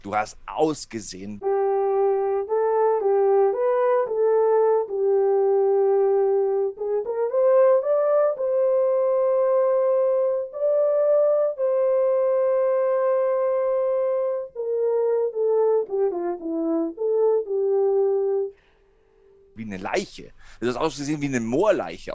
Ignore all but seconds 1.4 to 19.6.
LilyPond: \new Staff \with { instrumentName = "horn" } { \time 4/4 \tempo 4 = 112 g'2 a'4 g'4 | b'4 a'4. g'4.~ | g'2 gis'8 ais'8 c''4 | d''4 c''2.~ |
c''4 d''2 c''4~ | c''1~ | c''8 ais'4. a'4 g'8 f'8 | e'4 a'4 g'2 | }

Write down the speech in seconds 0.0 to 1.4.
du hast ausgesehen